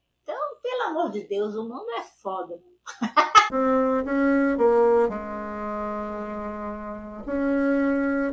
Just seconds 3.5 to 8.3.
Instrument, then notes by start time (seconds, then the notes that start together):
bassoon
3.50 C4
4.05 C#4
4.57 A#3
5.09 G#3
7.26 C#4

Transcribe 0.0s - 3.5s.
Então, pelo amor de Deus, o mundo é foda.